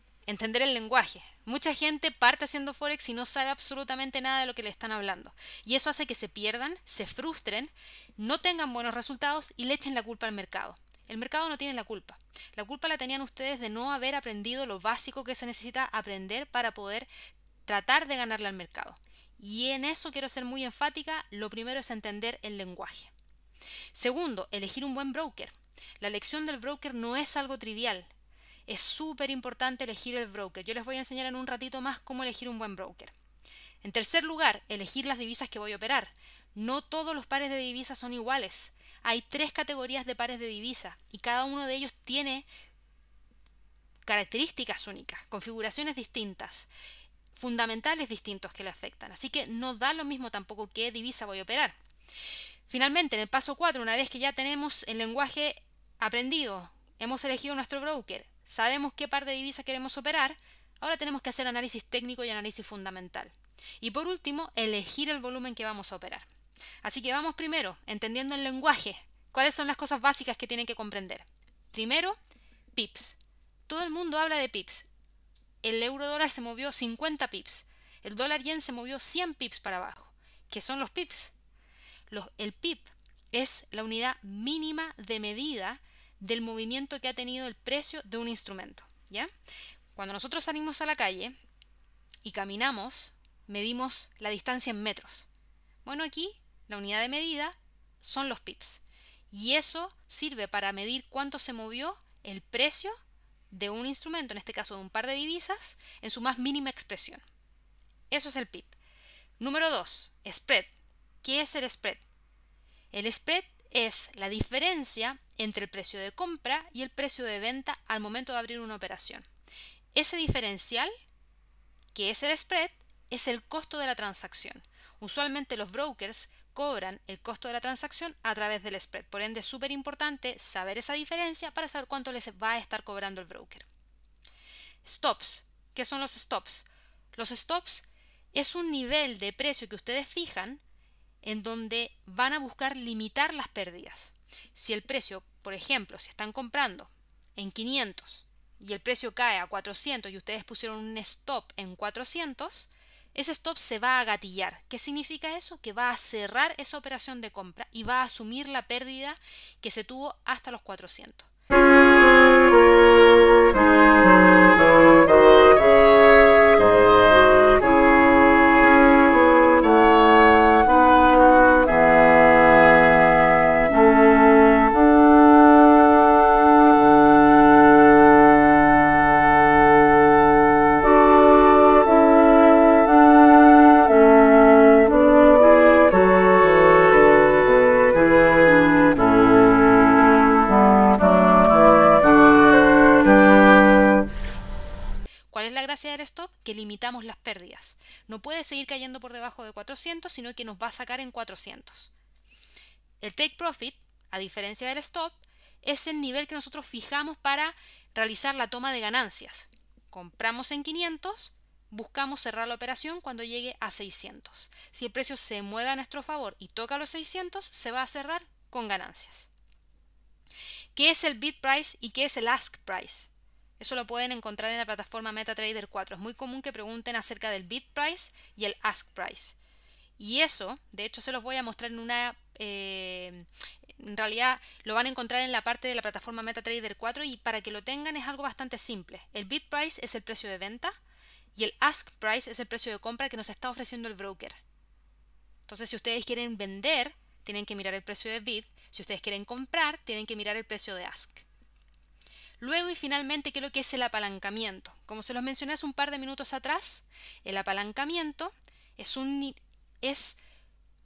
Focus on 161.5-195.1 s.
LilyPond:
<<
  \new Staff \with { instrumentName = "flute" } { \time 4/4 \tempo 4 = 59 cis''2 c''4 cis''8 dis''8 | e''4 dis''4 cis''2 | fis''2 e''2~ | e''4 fis''2.~ |
fis''2. d''4 | e''4 fis''4 e''4 d''4 | cis''4 b'2 a'4~ | a'4 d''4. c''8 b'4 | }
  \new Staff \with { instrumentName = "oboe" } { \time 4/4 gis'4 ais'4 gis'4. c''8 | cis''4 c''4 gis'2 | cis''4 b'8 fis'8 gis'2 | a'1~ |
a'1~ | a'2.~ a'8 gis'8 | a'2 gis'4 e'4~ | e'4 d'8 e'8 fis'4 g'4 | }
  \new Staff \with { instrumentName = "clarinet" } { \time 4/4 f'2 dis'4 e'8 fis'8 | gis'4. fis'8 e'2~ | e'4 dis'4 b2 | cis'4 d'2.~ |
d'2. fis'4 | e'4 d'4 cis'4 d'8 e'8 | fis'2 e'8 d'8 cis'4~ | cis'8 b8 a4 d'2 | }
  \new Staff \with { instrumentName = "bassoon" } { \time 4/4 cis'8 c'8 ais4 gis8 fis8 e8 dis8 | cis4 gis,4 cis4 cis'8 b8 | a4 b4 e2 | a4 d'2 d4~ |
d2. d'4 | cis'4 d'4 a4 b4 | fis8 e8 d8 b,8 e4 a,4 | a8 g8 fis8 e8 d4 g4 | }
>>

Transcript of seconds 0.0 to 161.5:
entender el lenguaje. Mucha gente parte haciendo Forex y no sabe absolutamente nada de lo que le están hablando. Y eso hace que se pierdan, se frustren, no tengan buenos resultados y le echen la culpa al mercado. El mercado no tiene la culpa. La culpa la tenían ustedes de no haber aprendido lo básico que se necesita aprender para poder tratar de ganarle al mercado. Y en eso quiero ser muy enfática. Lo primero es entender el lenguaje. Segundo, elegir un buen broker. La elección del broker no es algo trivial es súper importante elegir el broker. Yo les voy a enseñar en un ratito más cómo elegir un buen broker. En tercer lugar, elegir las divisas que voy a operar. No todos los pares de divisas son iguales. Hay tres categorías de pares de divisas y cada uno de ellos tiene características únicas, configuraciones distintas, fundamentales distintos que le afectan. Así que no da lo mismo tampoco qué divisa voy a operar. Finalmente, en el paso 4, una vez que ya tenemos el lenguaje aprendido, hemos elegido nuestro broker, sabemos qué par de divisas queremos operar, ahora tenemos que hacer análisis técnico y análisis fundamental. Y por último, elegir el volumen que vamos a operar. Así que vamos primero, entendiendo el lenguaje, cuáles son las cosas básicas que tienen que comprender. Primero, pips. Todo el mundo habla de pips. El euro dólar se movió 50 pips. El dólar yen se movió 100 pips para abajo. ¿Qué son los pips? el pip es la unidad mínima de medida del movimiento que ha tenido el precio de un instrumento. ¿ya? Cuando nosotros salimos a la calle y caminamos, medimos la distancia en metros. Bueno, aquí la unidad de medida son los pips. Y eso sirve para medir cuánto se movió el precio de un instrumento, en este caso de un par de divisas, en su más mínima expresión. Eso es el PIP. Número 2. Spread. ¿Qué es el spread? El spread es la diferencia entre el precio de compra y el precio de venta al momento de abrir una operación. Ese diferencial, que es el spread, es el costo de la transacción. Usualmente los brokers cobran el costo de la transacción a través del spread. Por ende, es súper importante saber esa diferencia para saber cuánto les va a estar cobrando el broker. Stops. ¿Qué son los stops? Los stops es un nivel de precio que ustedes fijan en donde van a buscar limitar las pérdidas. Si el precio, por ejemplo, si están comprando en 500 y el precio cae a 400 y ustedes pusieron un stop en 400, ese stop se va a gatillar. ¿Qué significa eso? Que va a cerrar esa operación de compra y va a asumir la pérdida que se tuvo hasta los 400.